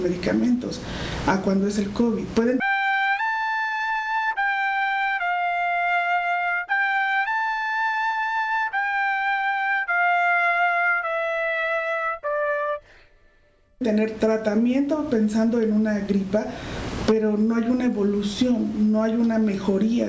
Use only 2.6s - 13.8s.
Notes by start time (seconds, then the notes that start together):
2.60 G5
3.18 A5
4.36 G5
5.19 F5
6.68 G5
7.26 A5
8.72 G5
9.87 F5
11.02 E5
12.23 D5